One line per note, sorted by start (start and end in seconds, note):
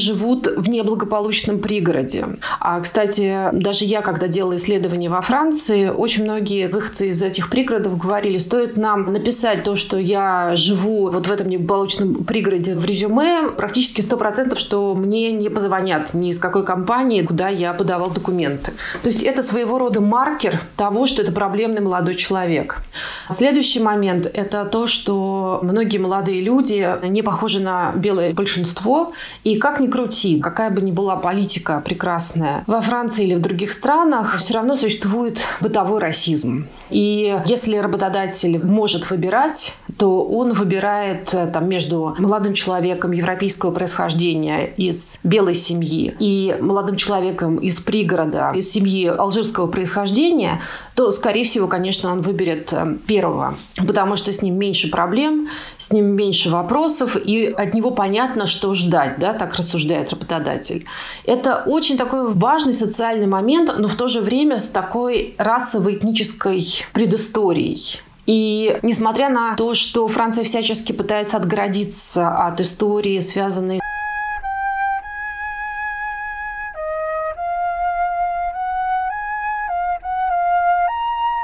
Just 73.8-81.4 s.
73.80 74.39 G#5
74.42 75.01 G5
75.01 76.74 G#5
76.74 77.33 D#5
77.35 78.52 F5
78.52 79.09 F#5
79.09 79.68 G#5
79.68 79.98 F5
80.02 80.30 F#5
80.30 80.87 F5
80.87 81.43 A#5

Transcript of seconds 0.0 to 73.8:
живут в неблагополучном пригороде. А, кстати, даже я, когда делала исследования во Франции, очень многие выходцы из этих пригородов говорили, стоит нам написать то, что я живу вот в этом неблагополучном пригороде в резюме, практически 100%, что мне не позвонят ни из какой компании, куда я подавал документы. То есть это своего рода маркер того, что это проблемный молодой человек. Следующий момент– это то, что многие молодые люди не похожи на белое большинство. И как ни крути, какая бы ни была политика прекрасная во Франции или в других странах, все равно существует бытовой расизм. И если работодатель может выбирать, то он выбирает э, там, между молодым человеком европейского происхождения из белой семьи и молодым человеком из пригорода, из семьи алжирского происхождения, то, скорее всего, конечно, он выберет э, первого, потому что с ним меньше проблем, с ним меньше вопросов, и от него понятно, что ждать, да, так рассуждает работодатель. Это очень такой важный социальный момент, но в то же время с такой расово-этнической предысторией. И несмотря на то, что Франция всячески пытается отгородиться от истории, связанной